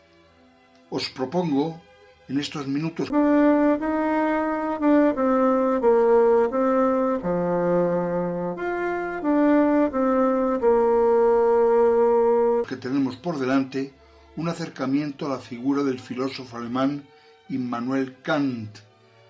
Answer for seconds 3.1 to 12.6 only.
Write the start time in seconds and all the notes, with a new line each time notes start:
3.10 D4
3.79 D#4
4.80 D4
5.15 C4
5.81 A#3
6.50 C4
7.22 F3
8.55 F4
9.22 D4
9.91 C4
10.60 A#3